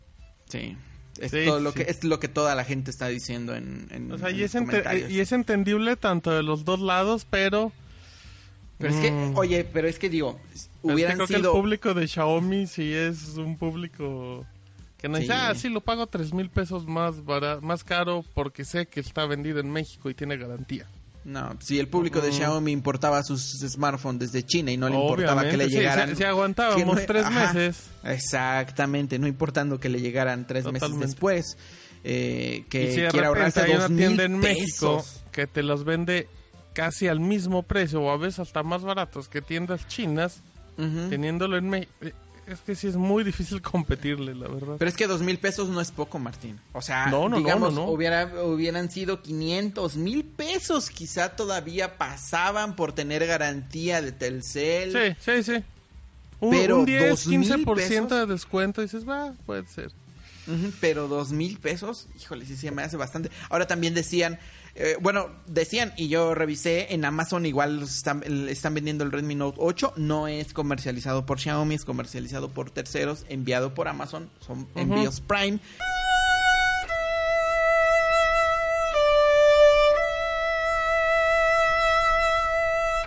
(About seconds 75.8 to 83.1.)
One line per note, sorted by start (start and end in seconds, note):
75.80 76.83 F#5
76.88 78.93 E5
78.93 79.96 D5
79.96 83.06 E5